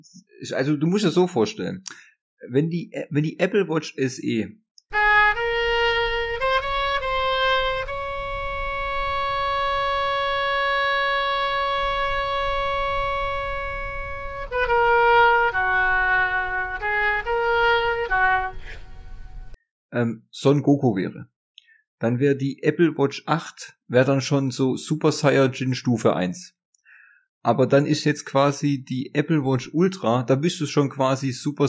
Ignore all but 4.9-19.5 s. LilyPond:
\new Staff \with { instrumentName = "oboe" } { \time 4/4 \tempo 4 = 141 gis'4 ais'2~ ais'8 c''8 | cis''4 c''2 cis''4~ | cis''1~ | cis''1~ |
cis''1~ | cis''2~ cis''8 b'8 ais'4~ | ais'4 fis'2. | gis'4 ais'2 fis'4 | }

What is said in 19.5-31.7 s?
ähm, Son Goku wäre, dann wäre die Apple Watch 8, wäre dann schon so Super Saiyajin Stufe 1. Aber dann ist jetzt quasi die Apple Watch Ultra, da bist du schon quasi Super